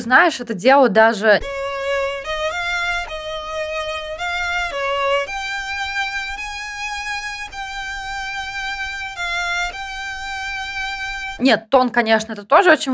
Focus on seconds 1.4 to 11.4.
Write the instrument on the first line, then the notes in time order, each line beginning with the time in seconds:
violin
1.42 C#5
2.24 D#5
2.50 F5
3.08 D#5
4.18 F5
4.71 C#5
5.27 G5
6.37 G#5
7.51 G5
9.16 F5
9.72 G5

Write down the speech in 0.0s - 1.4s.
знаешь, это дело даже...